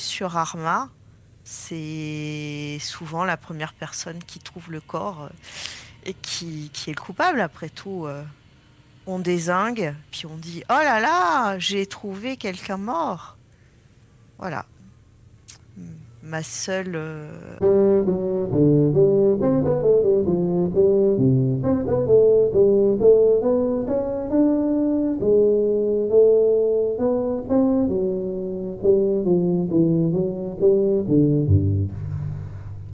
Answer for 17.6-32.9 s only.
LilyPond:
\new Staff \with { instrumentName = "tuba" } { \time 4/4 \tempo 4 = 134 g4 fis4 d4 g4 | c'8 b8 a8 g8 f4 g4 | c4 c'8 b8 a4 g4 | a4 b4 cis'4 d'4~ |
d'4 gis2 a4~ | a4 b4 c'4 fis4~ | fis4 g4 f4 e4 | fis4 g4 d4 g,4 | }